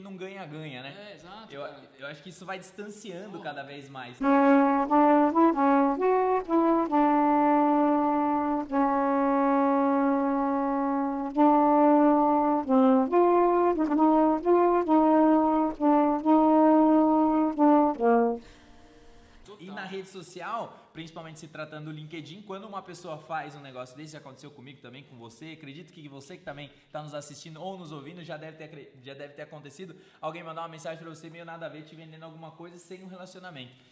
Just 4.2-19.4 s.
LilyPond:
\new Staff \with { instrumentName = "saxophone" } { \time 4/4 \tempo 4 = 135 cis'4. d'4 e'8 cis'4 | fis'4 e'4 d'2~ | d'2 cis'2~ | cis'1 |
d'2. c'4 | f'4. dis'16 d'16 dis'4 f'4 | dis'2 d'4 dis'4~ | dis'2 d'4 ais4 | }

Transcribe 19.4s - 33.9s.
Total. E na rede social, principalmente se tratando do LinkedIn, quando uma pessoa faz um negócio desse, já aconteceu comigo também, com você, acredito que você que também está nos assistindo ou nos ouvindo, já deve ter, já deve ter acontecido, alguém mandar uma mensagem para você meio nada a ver, te vendendo alguma coisa sem um relacionamento.